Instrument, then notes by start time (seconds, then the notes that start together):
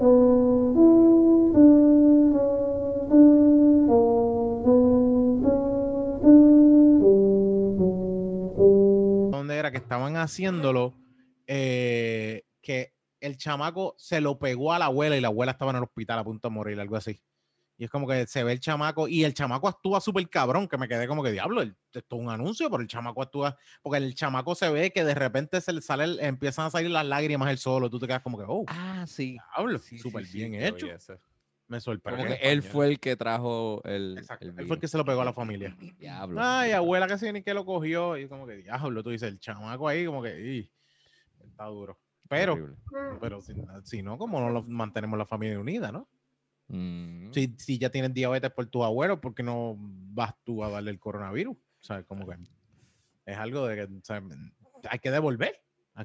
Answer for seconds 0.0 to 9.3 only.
tuba
0.00 B3
0.74 E4
1.53 D4
2.31 C#4
3.10 D4
3.88 A#3
4.64 B3
5.43 C#4
6.23 D4
7.00 G3
7.77 F#3
8.57 G3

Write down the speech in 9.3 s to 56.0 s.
o dónde era, que estaban haciéndolo, eh, que el chamaco se lo pegó a la abuela y la abuela estaba en el hospital a punto de morir, algo así. Y es como que se ve el chamaco y el chamaco actúa súper cabrón, que me quedé como que diablo, el- esto es un anuncio, pero el chamaco actúa, porque el chamaco se ve que de repente se le sale, el- empiezan a salir las lágrimas él solo, tú te quedas como que, oh, Ah, sí. diablo, sí, súper sí, bien Yo vi hecho. Me sorprendió. Como que en él fue el que trajo el, Exacto, el él fue el que se lo pegó a la familia. Diablo. Ay, abuela que sí ni que lo cogió, y como que diablo, tú dices, el chamaco ahí, como que, "Ih, está duro. Pero, Horrible. pero si, si no, como no lo mantenemos la familia unida, ¿no? Mm. Si, si ya tienes diabetes por tu abuelo, ¿por qué no vas tú a darle el coronavirus? O sea, como que es algo de que o sea, hay que devolver. Hay